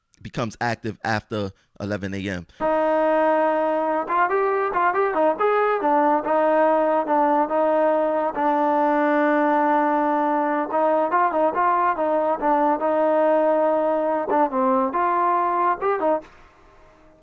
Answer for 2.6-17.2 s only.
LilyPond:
\new Staff \with { instrumentName = "trombone" } { \time 4/4 \tempo 4 = 141 dis'2.~ dis'8 f'8 | g'4 f'8 g'8 dis'8 gis'4 d'8~ | d'8 dis'2 d'4 dis'8~ | dis'4. d'2~ d'8~ |
d'2. dis'4 | f'8 dis'8 f'4 dis'4 d'4 | dis'2.~ dis'8 d'8 | c'4 f'2 g'8 dis'8 | }